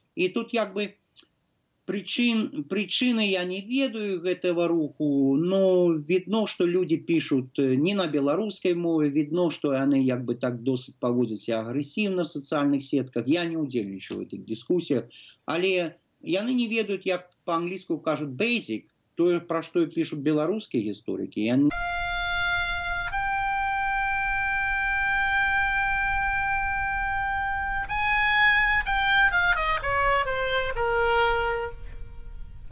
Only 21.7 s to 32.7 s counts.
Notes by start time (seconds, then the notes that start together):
21.70 F5
23.11 G5
27.88 G#5
28.85 G5
29.31 F5
29.55 D#5
29.82 C#5
30.25 C5
30.75 A#4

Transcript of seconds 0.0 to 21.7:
і тут як бы прычын прычыны я не ведаю гэтага руху но відно что люди пишут не на беларускай мове відно что яны як бы так досыць паводзяць агрэсіўна в социальных сетках. Я не удзельнічаю этих дискуссиях. Але яны не ведаюць як по-англійску кажут basic тое пра што пишут беларускія гісторыкі яны